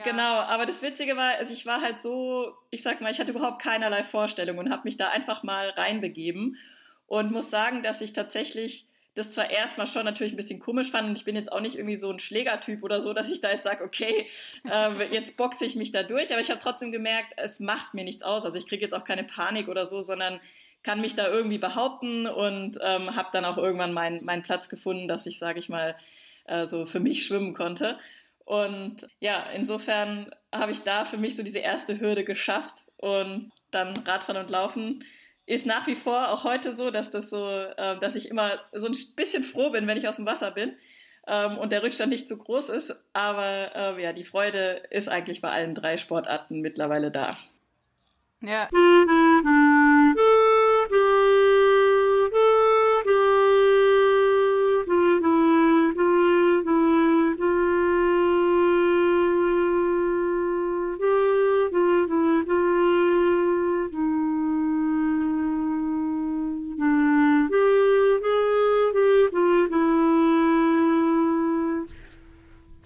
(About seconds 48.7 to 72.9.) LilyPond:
\new Staff \with { instrumentName = "clarinet" } { \time 4/4 \tempo 4 = 83 f'8 e'8 d'4 a'4 g'4~ | g'4 a'4 g'2~ | g'8 f'8 e'4 f'4 e'4 | f'1~ |
f'4 g'4 f'8 e'8 f'4~ | f'4 dis'2.~ | dis'4 d'4 g'4 gis'4 | g'8 f'8 e'2. | }